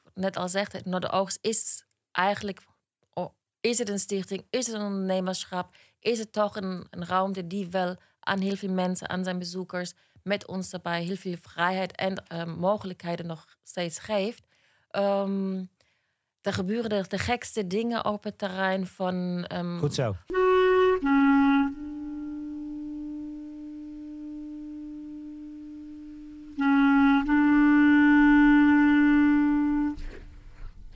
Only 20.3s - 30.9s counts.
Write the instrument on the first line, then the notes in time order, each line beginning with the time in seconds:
clarinet
20.30 F#4
21.01 C#4
21.69 D4
26.56 C#4
27.25 D4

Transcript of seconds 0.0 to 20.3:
net al zei, Noordoogst is eigenlijk, oh, is het een stichting, is het een ondernemerschap, is het toch een, een ruimte die wel aan heel veel mensen, aan zijn bezoekers, met ons daarbij heel veel vrijheid en ehm, mogelijkheden nog steeds geeft. Ehm, er gebeuren de, de gekste dingen op het terrein van ehm, Goed zo.